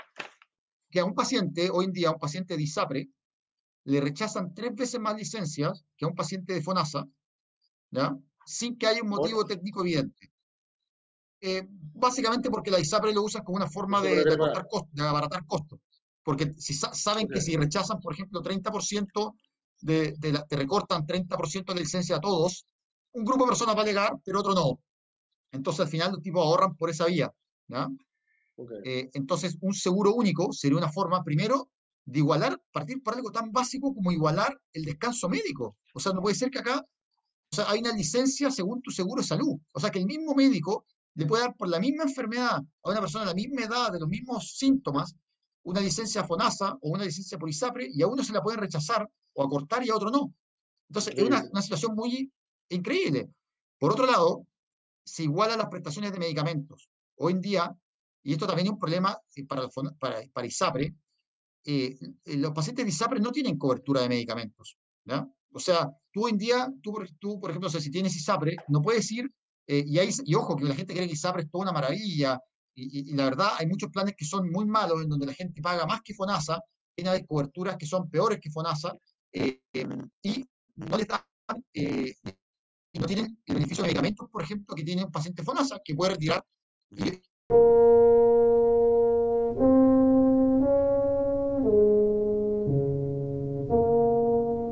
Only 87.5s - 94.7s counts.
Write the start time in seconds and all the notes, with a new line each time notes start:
87.50 A#3
89.58 C4
90.60 C#4
91.63 G#3
92.66 C#3
93.69 A#3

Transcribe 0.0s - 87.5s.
que a un paciente, hoy en día, a un paciente de ISAPRE, le rechazan tres veces más licencias que a un paciente de FONASA, ¿ya? Sin que haya un motivo técnico evidente. Eh, básicamente porque la ISAPRE lo usan como una forma de, de acortar abaratar costos. Porque si sa- saben que si rechazan, por ejemplo, 30% de, de la- te recortan 30% de la licencia a todos, un grupo de personas va a alegar, pero otro no. Entonces, al final, los tipos ahorran por esa vía. Eh, entonces, un seguro único sería una forma, primero, de igualar, partir por algo tan básico como igualar el descanso médico. O sea, no puede ser que acá, o sea, hay una licencia según tu seguro de salud. O sea, que el mismo médico le puede dar por la misma enfermedad a una persona de la misma edad, de los mismos síntomas, una licencia FONASA o una licencia por ISAPRE, y a uno se la pueden rechazar o acortar y a otro no. Entonces, es una, situación muy increíble. Por otro lado, se igualan las prestaciones de medicamentos. Hoy en día, y esto también es un problema eh, para, ISAPRE, eh, eh, los pacientes de ISAPRE no tienen cobertura de medicamentos. ¿ya? O sea, tú hoy en día, tú, por- ejemplo, si tienes ISAPRE, no puedes ir, eh, y, hay, y ojo, que la gente cree que ISAPRE es toda una maravilla, y, la verdad hay muchos planes que son muy malos, en donde la gente paga más que FONASA, tiene coberturas que son peores que FONASA, eh, eh, y no les dan, eh, no tienen el beneficio de medicamentos, por ejemplo, que tiene un paciente FONASA, que puede retirar, y,